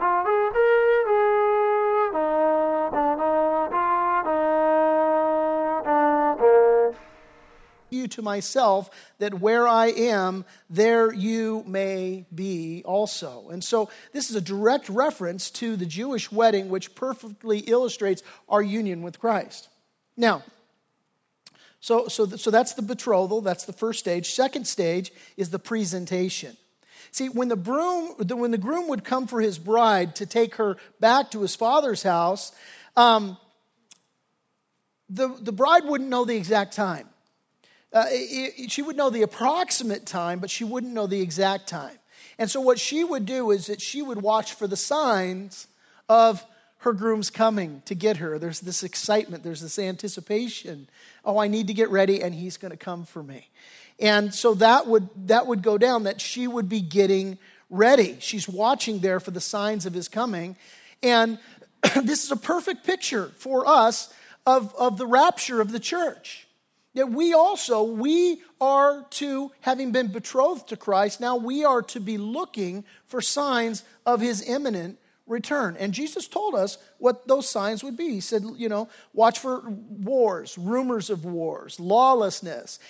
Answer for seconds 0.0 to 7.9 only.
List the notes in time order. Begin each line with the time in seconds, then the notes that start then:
0.00 F4
0.25 G#4
0.54 A#4
1.05 G#4
2.12 D#4
2.94 D4
3.17 D#4
3.71 F4
4.24 D#4
5.84 D4
6.39 A#3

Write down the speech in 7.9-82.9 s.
you to myself, that where I am, there you may be also. And so this is a direct reference to the Jewish wedding, which perfectly illustrates our union with Christ. Now, so, so, so that's the betrothal, that's the first stage. Second stage is the presentation. See, when the, broom, when the groom would come for his bride to take her back to his father's house, um, the, the bride wouldn't know the exact time. Uh, it, it, she would know the approximate time, but she wouldn't know the exact time. And so, what she would do is that she would watch for the signs of her groom's coming to get her. There's this excitement, there's this anticipation. Oh, I need to get ready, and he's going to come for me. And so that would, that would go down, that she would be getting ready. She's watching there for the signs of his coming. And this is a perfect picture for us of, of the rapture of the church. That we also, we are to, having been betrothed to Christ, now we are to be looking for signs of his imminent return. And Jesus told us what those signs would be. He said, you know, watch for wars, rumors of wars, lawlessness.